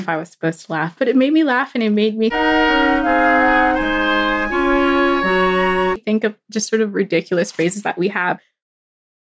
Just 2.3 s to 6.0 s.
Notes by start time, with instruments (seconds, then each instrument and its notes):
2.30 bassoon D#4, clarinet D#4, oboe A#4, flute F#5
2.68 bassoon C#4
3.02 bassoon C4, oboe G#4, flute F5
3.39 flute F#5
3.74 bassoon G#3, oboe C5, flute G#5
4.49 bassoon C#4, clarinet F4, oboe C#5
5.22 bassoon F#3, clarinet F#4, flute A#5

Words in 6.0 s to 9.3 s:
think of just sort of ridiculous phrases that we have.